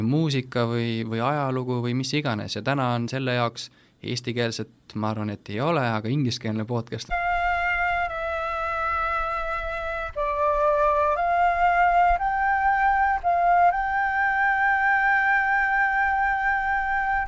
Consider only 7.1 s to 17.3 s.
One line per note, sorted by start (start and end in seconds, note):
7.10 8.08 F5
8.08 10.12 E5
10.15 11.16 D5
11.16 12.18 F5
12.18 13.20 G5
13.23 13.71 F5
13.71 17.27 G5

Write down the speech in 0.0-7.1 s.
muusika või, või ajalugu või mis iganes ja täna on selle jaoks eestikeelset ma arvan, et ei ole, aga ingliskeelne podcast